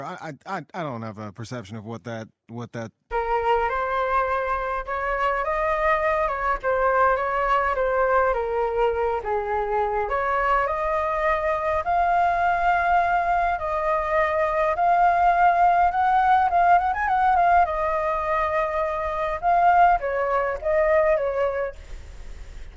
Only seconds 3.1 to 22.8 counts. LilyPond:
\new Staff \with { instrumentName = "flute" } { \time 4/4 \tempo 4 = 103 ais'4 c''2 cis''4 | dis''4. cis''8 c''4 cis''4 | c''4 ais'4. gis'4. | cis''4 dis''2 f''4~ |
f''2 dis''2 | f''2 fis''4 f''8 fis''16 gis''16 | fis''8 f''8 dis''2. | f''4 cis''4 dis''4 cis''4 | }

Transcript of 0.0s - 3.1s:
I I I I don't have a perception of what that what that